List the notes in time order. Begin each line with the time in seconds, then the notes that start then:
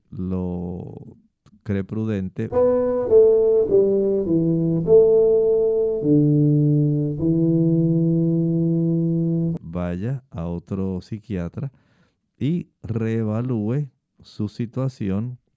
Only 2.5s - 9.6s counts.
2.52 B3
3.08 A3
3.69 G3
4.26 E3
4.86 A3
6.02 D3
7.19 E3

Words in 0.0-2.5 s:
lo cree prudente